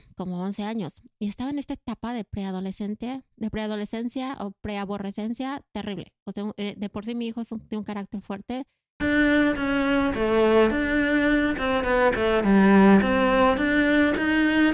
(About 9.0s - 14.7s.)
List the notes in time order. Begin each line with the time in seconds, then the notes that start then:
9.00 D4
9.56 C#4
10.14 A3
10.70 D4
11.58 C4
11.84 B3
12.15 A3
12.43 G3
13.01 C4
13.57 D4
14.17 D#4